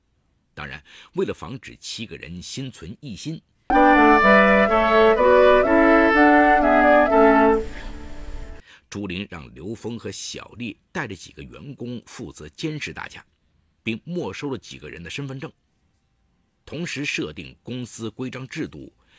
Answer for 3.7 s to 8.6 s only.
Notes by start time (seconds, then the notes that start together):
3.70 B3 D4 D5 G5
3.95 A3 F#5
4.21 G3 B4 E5
4.68 A3 A4 C#5
5.15 B3 F#4 B4 D5
5.63 C#4 E4 A4 E5
6.14 D4 F#5
6.60 B3 G#4 E5
6.81 D5
7.05 C#4 A4 E5
7.12 A3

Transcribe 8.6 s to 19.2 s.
朱琳让刘峰和小丽带着几个员工负责监视大家，并没收了几个人的身份证。同时设定公司规章制度，